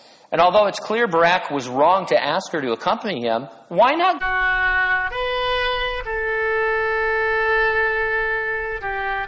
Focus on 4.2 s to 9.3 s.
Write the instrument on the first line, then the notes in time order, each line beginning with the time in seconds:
oboe
4.20 F#4
5.11 B4
6.05 A4
8.81 G4